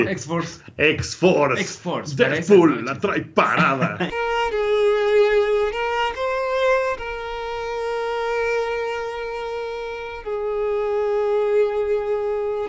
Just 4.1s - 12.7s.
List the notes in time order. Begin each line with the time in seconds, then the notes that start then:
4.10 A#4
4.51 G#4
5.72 A#4
6.15 C5
6.97 A#4
10.23 G#4